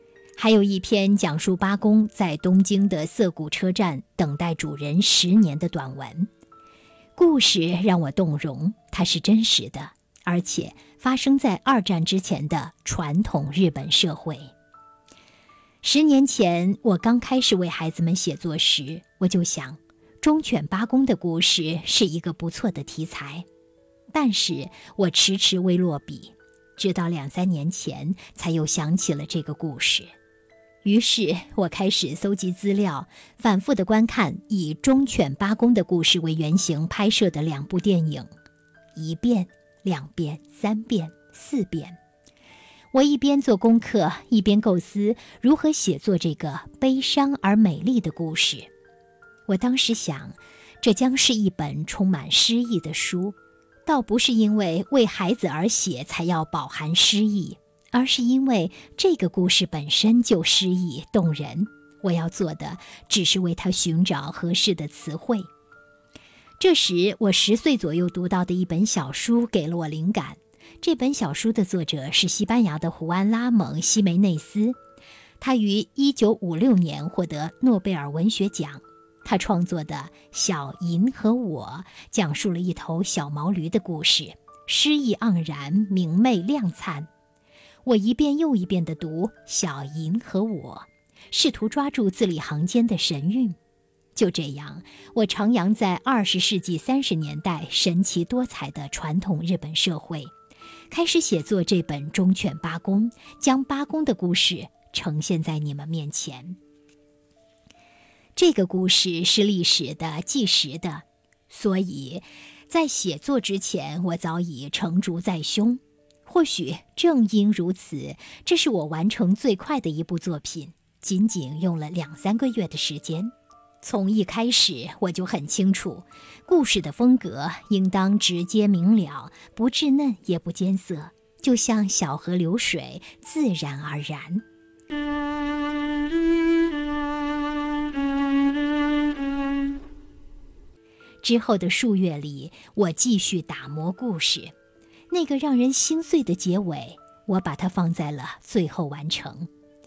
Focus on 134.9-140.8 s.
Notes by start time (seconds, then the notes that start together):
134.90 D4
136.10 E4
136.70 D4
137.93 C#4
138.53 D4
139.16 C#4